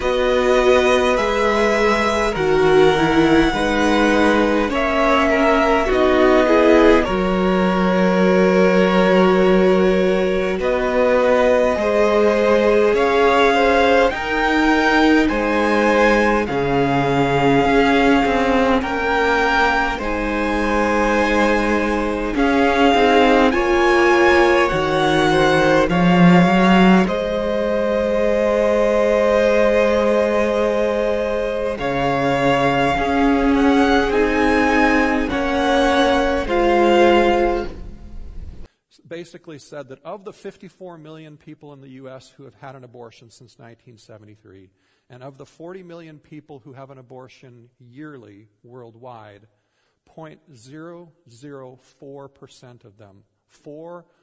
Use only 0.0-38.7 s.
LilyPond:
<<
  \new Staff \with { instrumentName = "violin" } { \time 4/4 \tempo 4 = 51 dis''4 e''4 fis''2 | e''4 dis''4 cis''2~ | cis''4 dis''2 f''4 | g''4 gis''4 f''2 |
g''4 gis''2 f''4 | gis''4 fis''4 f''4 dis''4~ | dis''2. f''4~ | f''8 fis''8 gis''4 fis''4 f''4 | }
  \new Staff \with { instrumentName = "violin" } { \time 4/4 b'2 ais'4 b'4 | cis''8 ais'8 fis'8 gis'8 ais'2~ | ais'4 b'4 c''4 cis''8 c''8 | ais'4 c''4 gis'2 |
ais'4 c''2 gis'4 | cis''4. c''8 cis''4 c''4~ | c''2. cis''4 | gis'2 cis''4 c''4 | }
  \new Staff \with { instrumentName = "viola" } { \time 4/4 fis'4 gis'4 fis'8 e'8 dis'4 | cis'4 dis'8 e'8 fis'2~ | fis'2 gis'2 | dis'2 cis'2~ |
cis'4 dis'2 cis'8 dis'8 | f'4 fis'4 gis'2~ | gis'1 | cis'4 dis'4 cis'4 f'4 | }
  \new Staff \with { instrumentName = "cello" } { \time 4/4 b4 gis4 dis4 gis4 | ais4 b4 fis2~ | fis4 b4 gis4 cis'4 | dis'4 gis4 cis4 cis'8 c'8 |
ais4 gis2 cis'8 c'8 | ais4 dis4 f8 fis8 gis4~ | gis2. cis4 | cis'4 c'4 ais4 gis4 | }
>>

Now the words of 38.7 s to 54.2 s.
basically said that of the 54 million people in the U.S. who have had an abortion since 1973, and of the 40 million people who have an abortion yearly worldwide, 0.004% of them, four